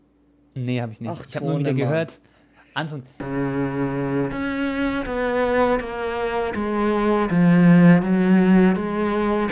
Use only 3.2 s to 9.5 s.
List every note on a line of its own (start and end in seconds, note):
3.20 4.31 C#3
4.31 5.05 C#4
5.05 5.79 B3
5.79 6.53 A#3
6.55 7.29 G#3
7.30 8.02 F3
8.02 8.75 F#3
8.75 9.49 G#3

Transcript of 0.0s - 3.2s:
Nee, habe ich nicht. Ach, ich habe nur wieder Mann. gehört. Anton,